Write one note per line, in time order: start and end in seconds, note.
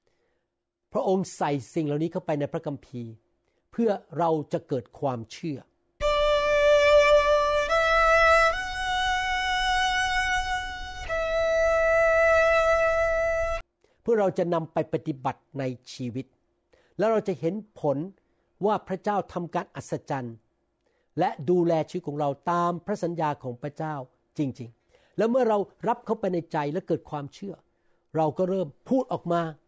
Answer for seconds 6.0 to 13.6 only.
6.01 7.69 D5
7.69 8.52 E5
8.52 11.06 F#5
11.08 13.61 E5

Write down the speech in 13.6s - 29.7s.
เพื่อเราจะนำไปปฏิบัติในชีวิตแล้วเราจะเห็นผลว่าพระเจ้าทำการอัศจรรย์และดูแลชีวิตของเราตามพระสัญญาของพระเจ้าจริง ๆ แล้วเมื่อเรารับเข้าไปในใจและเกิดความเชื่อเราก็เริ่มพูดออกมา